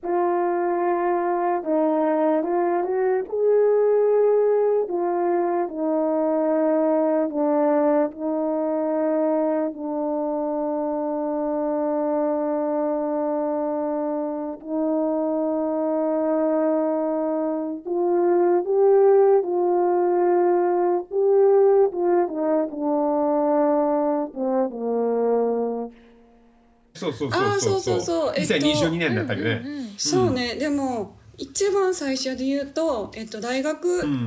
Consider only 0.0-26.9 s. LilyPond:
\new Staff \with { instrumentName = "horn" } { \time 4/4 \tempo 4 = 74 f'2 dis'4 f'8 fis'8 | gis'2 f'4 dis'4~ | dis'4 d'4 dis'2 | d'1~ |
d'2 dis'2~ | dis'2 f'4 g'4 | f'2 g'4 f'8 dis'8 | d'2 c'8 ais4. | }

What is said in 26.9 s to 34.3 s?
そうそうそうそうそう。そうえっと2022年だったよね、うんうん。そうね、でも一番最初で言うと、えっと、大学ん。